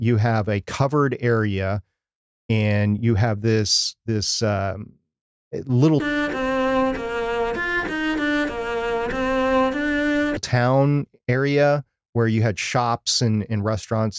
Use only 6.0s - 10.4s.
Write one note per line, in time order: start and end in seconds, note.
6.00 6.31 D4
6.32 6.94 C4
6.95 7.55 A#3
7.55 7.86 F4
7.88 8.18 D#4
8.18 8.48 D4
8.48 9.10 A#3
9.11 9.72 C4
9.72 10.34 D4